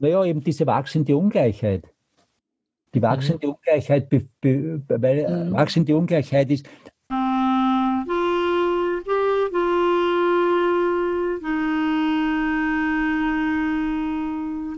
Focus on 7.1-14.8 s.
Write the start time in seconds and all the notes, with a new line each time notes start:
7.10 C4
8.05 F4
9.05 G4
9.50 F4
11.41 D#4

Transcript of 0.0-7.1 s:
Naja, eben diese wachsende Ungleichheit. Die wachsende mhm. Ungleichheit, weil äh, mhm. wachsende Ungleichheit ist